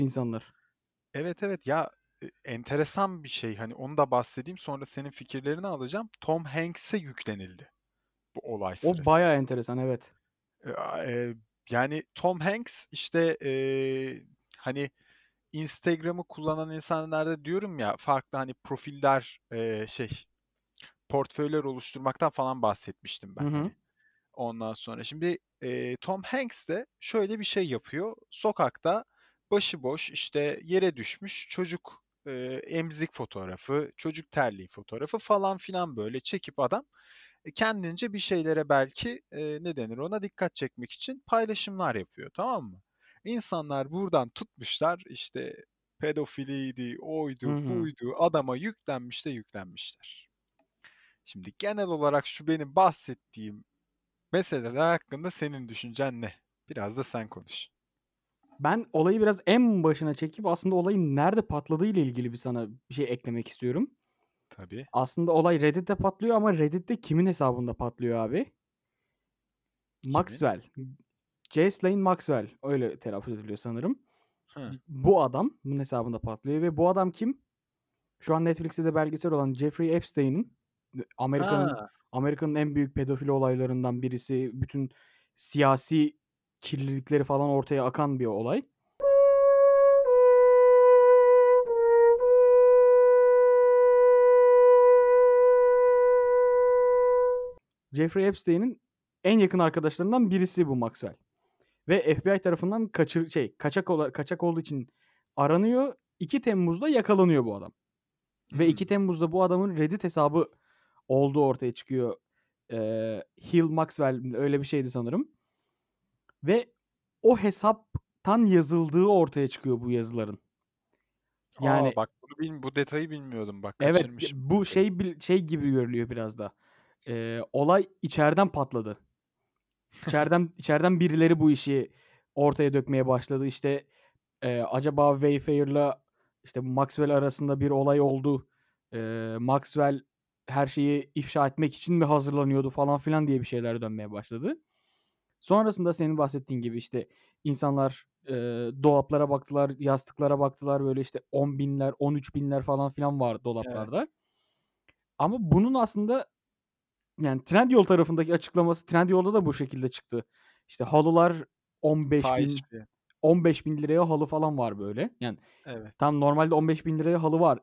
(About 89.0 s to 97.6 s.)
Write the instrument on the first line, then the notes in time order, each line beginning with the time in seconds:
horn
89.00 C#5
90.05 B4
91.66 A#4
92.19 B4